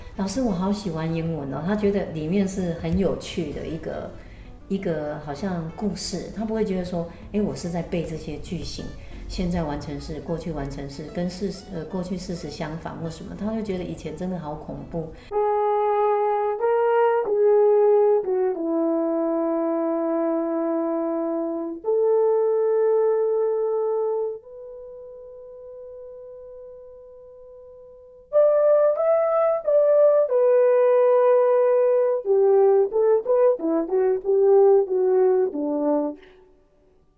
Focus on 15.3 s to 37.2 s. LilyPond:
\new Staff \with { instrumentName = "horn" } { \time 4/4 \tempo 4 = 92 gis'2 ais'4 gis'4~ | gis'8 fis'8 e'2.~ | e'2 a'2~ | a'2 b'2~ |
b'1 | d''4 e''4 d''4 b'4~ | b'2 g'4 a'8 b'8 | e'8 fis'8 g'4 fis'4 d'4 | }